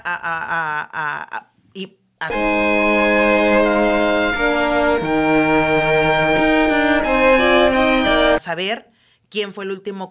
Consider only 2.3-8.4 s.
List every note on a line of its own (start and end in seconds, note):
2.30 4.33 G#3
2.30 4.33 D#4
2.30 4.33 C5
2.30 3.64 G#5
3.64 4.99 F5
4.33 5.01 A#3
4.33 5.00 D4
4.33 7.04 A#4
5.00 6.36 D#3
5.00 7.36 D#4
5.00 7.03 G5
6.38 6.69 D#4
6.69 7.03 D4
7.03 8.05 C4
7.03 7.39 C5
7.03 7.70 G#5
7.37 7.71 F4
7.37 7.72 D5
7.71 8.38 D#4
7.71 8.03 D#5
7.71 8.38 G5
8.03 8.38 A#3
8.03 8.37 D5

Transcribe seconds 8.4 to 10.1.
saber quién fue el último